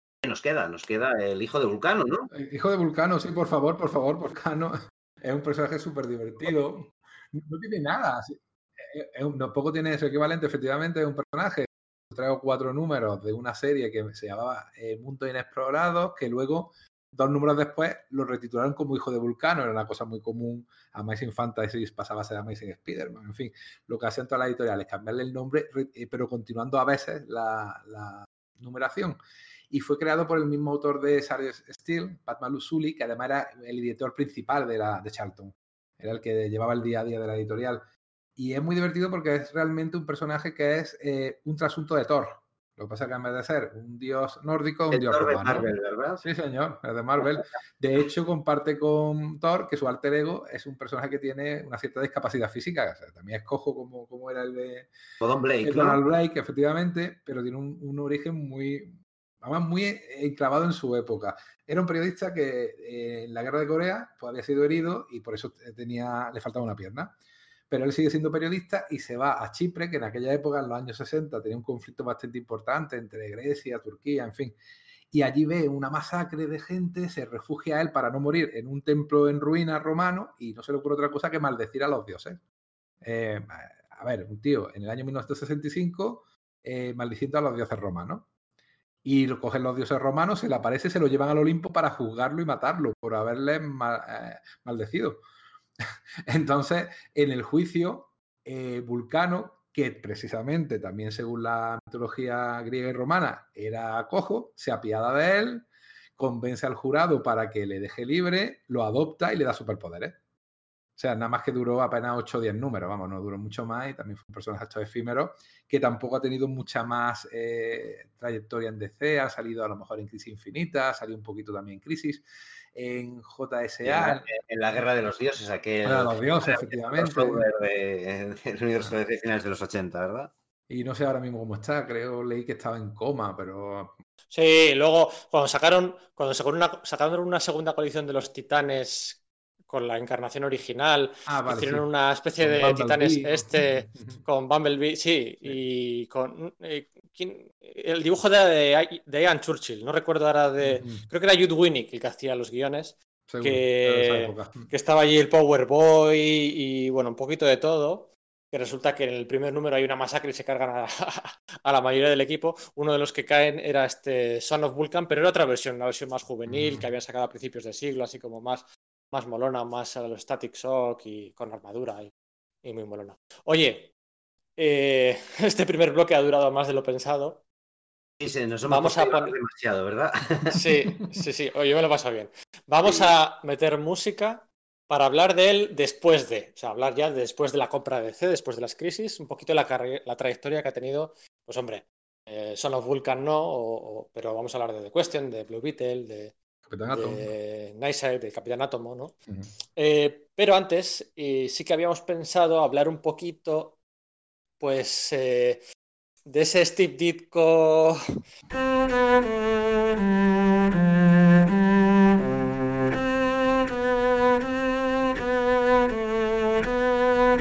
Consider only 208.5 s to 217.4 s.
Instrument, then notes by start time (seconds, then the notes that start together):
cello
208.53 C4
208.90 B3
209.23 A3
209.97 G3
210.73 F3
211.48 G3
212.18 C3
212.93 C4
213.68 B3
214.41 C4
215.18 B3
215.90 A3
216.64 B3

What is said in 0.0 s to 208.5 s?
Nos queda, nos queda el hijo de Vulcano, ¿no? El hijo de Vulcano, sí, por favor, por favor, Vulcano. Es un personaje súper divertido. No tiene nada. Eh, eh, un poco tiene su equivalente, efectivamente, es un personaje. Traigo cuatro números de una serie que se llamaba eh, Mundo Inexplorado, que luego, dos números después, lo retitularon como Hijo de Vulcano. Era una cosa muy común. Amazing Fantasy pasaba a ser Amazing Spider-Man. En fin, lo que hacen todas las editoriales, cambiarle el nombre, pero continuando a veces la, numeración y fue creado por el mismo autor de Sarge Steel, Pat Malusuli, que además era el editor principal de, la, de Charlton. Era el que llevaba el día a día de la editorial. Y es muy divertido porque es realmente un personaje que es eh, un trasunto de Thor. Lo que pasa es que en vez de ser un dios nórdico, un dios romano. de Marvel, ¿verdad? Sí, señor, es de Marvel. De hecho, comparte con Thor que su alter ego es un personaje que tiene una cierta discapacidad física. también es cojo como, como era el de Don Blake. Donald Blake, efectivamente, pero tiene un, origen muy, además muy enclavado en su época. Era un periodista que eh, en la guerra de Corea pues, había sido herido y por eso tenía, le faltaba una pierna pero él sigue siendo periodista y se va a Chipre, que en aquella época, en los años 60, tenía un conflicto bastante importante entre Grecia, Turquía, en fin. Y allí ve una masacre de gente, se refugia a él para no morir en un templo en ruinas romano y no se le ocurre otra cosa que maldecir a los dioses. Eh, a ver, un tío en el año 1965 eh, maldiciendo a los dioses romanos. Y lo cogen los dioses romanos, se le aparece, se lo llevan al Olimpo para juzgarlo y matarlo por haberle eh, maldecido. Entonces, en el juicio, eh, Vulcano, que precisamente también según la mitología griega y romana era cojo, se apiada de él, convence al jurado para que le deje libre, lo adopta y le da superpoderes. O sea, nada más que duró apenas 8 o 10 números, vamos, no duró mucho más y también fue un personaje efímero que tampoco ha tenido mucha más eh, trayectoria en DC, ha salido a lo mejor en Crisis Infinita, ha salido un poquito también en Crisis, en JSA. En la, Guerra de los Dioses, aquel. de los Dioses, efectivamente. el universo de finales de los 80, ¿verdad? Y no sé ahora mismo cómo está, creo, leí que estaba en coma, pero... Sí, luego cuando sacaron, cuando sacaron una, sacaron una segunda coalición de los titanes con la encarnación original. Ah, hicieron una especie de titanes este con Bumblebee, sí, y con eh, el dibujo de, de, Ian Churchill, no recuerdo ahora de, creo que era Jude Winnick el que hacía los guiones, que, que, estaba allí el Power Boy y bueno, un poquito de todo. Que resulta que en el primer número hay una masacre y se cargan a, a la mayoría del equipo. Uno de los que caen era este Son of Vulcan, pero era otra versión, una versión más juvenil que habían sacado a principios de siglo, así como más más molona, más a los Static Shock y con armadura y, muy molona. Oye, eh, este primer bloque ha durado más de lo pensado. sí, nos hemos Vamos a poner- demasiado, ¿verdad? Sí, sí, sí. Oye, me lo paso bien. Vamos a meter música para hablar de él después de, o sea, hablar ya de después de la compra de DC, después de las crisis, un poquito la, la trayectoria que ha tenido, pues hombre, eh, Son of Vulcan no, o- o- pero vamos a hablar de The Question, de Blue Beetle, de, Capitán Atom. de Nightside, de Capitán Átomo, ¿no? Eh, pero antes, eh, sí que habíamos pensado hablar un poquito, pues, eh, de ese Steve Ditko.